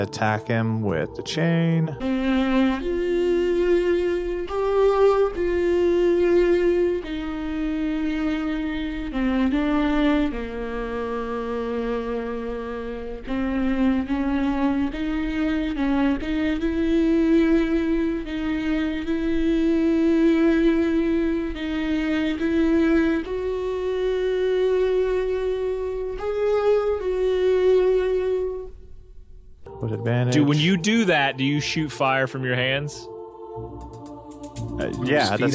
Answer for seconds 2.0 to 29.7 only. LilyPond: \new Staff \with { instrumentName = "viola" } { \time 4/4 \tempo 4 = 72 c'4 f'2 g'4 | f'2 dis'2~ | dis'8 c'8 d'4 ais2~ | ais4. c'4 cis'4 dis'8~ |
dis'8 cis'8 dis'8 e'2 dis'8~ | dis'8 e'2. dis'8~ | dis'8 e'4 fis'2~ fis'8~ | fis'4 gis'4 fis'2 | }